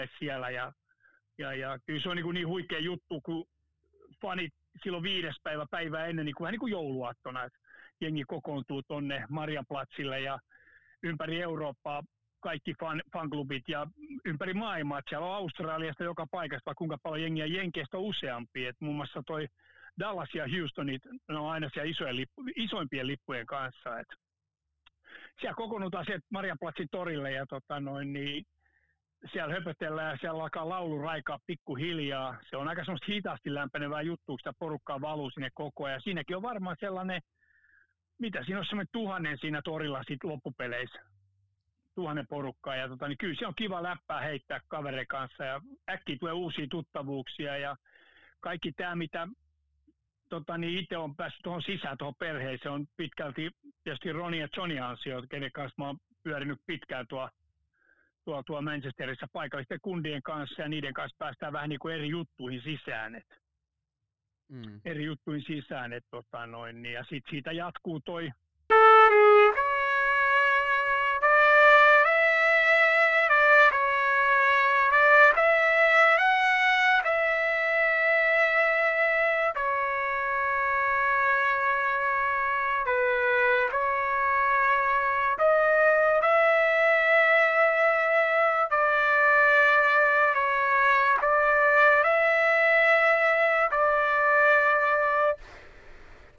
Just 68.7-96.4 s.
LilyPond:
\new Staff \with { instrumentName = "trumpet" } { \time 4/4 \tempo 4 = 72 a'8 gis'8 cis''2 d''4 | e''4. d''8 cis''4. d''8 | e''4 fis''4 e''2~ | e''4 cis''2.~ |
cis''4 b'4 cis''2 | dis''4 e''2. | d''2 cis''4 d''4 | e''2 d''2 | }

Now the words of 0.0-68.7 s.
siellä ja ja, ja kyllä se on niin, niin huikea juttu, kun fanit silloin viides päivä päivää ennen, niin kuin, vähän niin kuin jouluaattona, että jengi kokoontuu tuonne Marjanplatsille ja ympäri Eurooppaa kaikki fan, fanklubit ja ympäri maailmaa. Siellä on Australiasta joka paikasta, kuinka paljon jengiä Jenkeistä useampi. Et muun muassa toi Dallas ja Houstonit, ne on aina siellä isojen lippu, isoimpien lippujen kanssa. Et siellä kokoonnutaan sieltä Marjaplatsin torille ja tota noin, niin siellä höpötellään ja siellä alkaa laulu raikaa pikkuhiljaa. Se on aika semmoista hitaasti lämpenevää juttua, kun sitä porukkaa valuu sinne koko ajan. Siinäkin on varmaan sellainen, mitä siinä on semmoinen tuhannen siinä torilla sit loppupeleissä. Tuhannen porukkaa ja tota, niin kyllä se on kiva läppää heittää kavereiden kanssa ja äkkiä tulee uusia tuttavuuksia ja kaikki tämä, mitä tota, niin itse on päässyt tuohon sisään, tuohon perheeseen, on pitkälti tietysti Roni ja Johnny ansio, kenen kanssa mä oon pyörinyt pitkään tuo, tuo, tuo Manchesterissa paikallisten kundien kanssa ja niiden kanssa päästään vähän niin kuin eri juttuihin sisään. Et, mm. Eri juttuihin sisään. Et, tota, noin, niin, ja sitten siitä jatkuu toi,